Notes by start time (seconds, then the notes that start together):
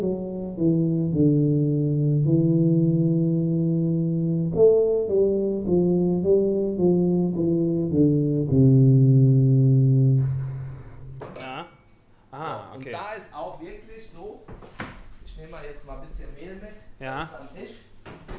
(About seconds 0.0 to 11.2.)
0.00 F#3
0.57 E3
1.12 D3
2.25 E3
4.54 A3
5.08 G3
5.67 F3
6.23 G3
6.77 F3
7.35 E3
7.90 D3
8.50 C3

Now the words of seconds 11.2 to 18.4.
Ja. So. Ah, Und okay. da ist auch wirklich so, ich nehme mal jetzt mal ein bisschen Mehl mit Ja. am Tisch.